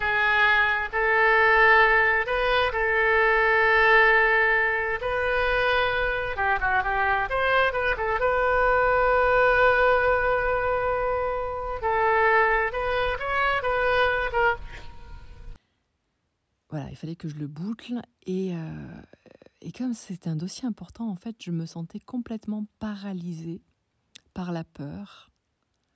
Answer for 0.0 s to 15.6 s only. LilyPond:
\new Staff \with { instrumentName = "oboe" } { \time 4/4 \tempo 4 = 132 gis'2 a'2~ | a'4 b'4 a'2~ | a'2. b'4~ | b'2 g'8 fis'8 g'4 |
c''4 b'8 a'8 b'2~ | b'1~ | b'2 a'2 | b'4 cis''4 b'4. ais'8 | }